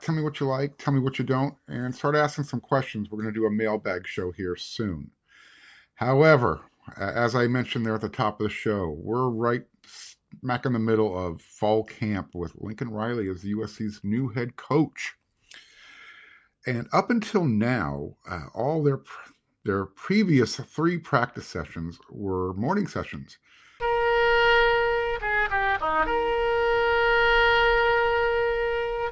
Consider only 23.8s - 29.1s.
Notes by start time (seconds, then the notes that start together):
23.80 A#4
25.21 G#4
25.50 G4
25.81 D#4
26.06 A#4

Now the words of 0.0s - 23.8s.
Tell me what you like, tell me what you don't, and start asking some questions. We're going to do a mailbag show here soon. However, as I mentioned there at the top of the show, we're right smack in the middle of fall camp with Lincoln Riley as USC's new head coach. And up until now, uh, all their their previous three practice sessions were morning sessions,